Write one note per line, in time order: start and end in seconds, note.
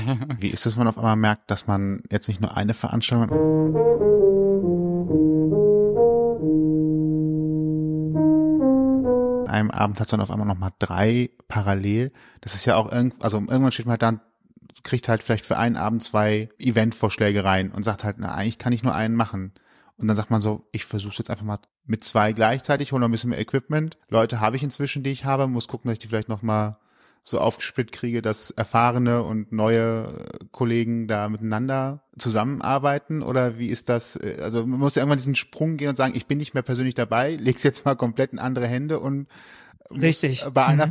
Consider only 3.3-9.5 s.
3.30 3.71 D#3
3.74 3.96 A#3
3.99 4.18 G#3
4.18 4.62 G3
4.62 5.06 F3
5.09 5.50 D#3
5.50 5.94 G#3
5.95 6.39 A#3
6.39 8.14 D#3
8.14 8.59 D#4
8.59 9.03 C4
9.04 9.46 B3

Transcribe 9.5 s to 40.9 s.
an einem Abend hat, sondern auf einmal nochmal drei parallel? Das ist ja auch irgend, also irgendwann steht man halt dann, kriegt halt vielleicht für einen Abend zwei Eventvorschläge rein und sagt halt, na, eigentlich kann ich nur einen machen. Und dann sagt man so, ich versuche jetzt einfach mal mit zwei gleichzeitig, hole noch ein bisschen mehr Equipment. Leute habe ich inzwischen, die ich habe, muss gucken, dass ich die vielleicht nochmal so aufgesplit kriege, dass erfahrene und neue Kollegen da miteinander zusammenarbeiten? Oder wie ist das? Also man muss ja irgendwann diesen Sprung gehen und sagen, ich bin nicht mehr persönlich dabei, leg's jetzt mal komplett in andere Hände und Richtig. Bei einer mhm.